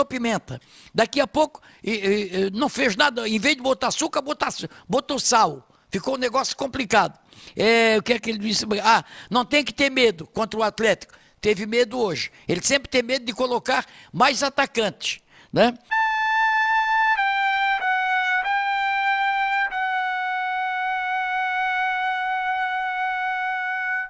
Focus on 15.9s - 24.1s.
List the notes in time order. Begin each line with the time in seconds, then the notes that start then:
15.90 A5
17.16 G5
17.80 F#5
18.44 G5
19.70 F#5